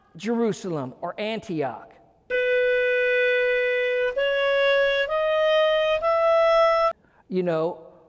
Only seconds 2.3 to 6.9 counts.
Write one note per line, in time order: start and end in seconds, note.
2.30 4.13 B4
4.15 5.08 C#5
5.08 6.00 D#5
6.00 6.92 E5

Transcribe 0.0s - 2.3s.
Jerusalem or Antioch